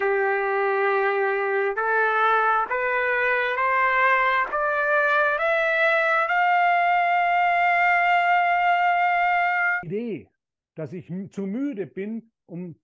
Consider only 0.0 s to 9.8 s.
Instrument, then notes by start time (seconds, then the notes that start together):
trumpet
0.00 G4
1.75 A4
2.69 B4
3.56 C5
4.51 D5
5.38 E5
6.28 F5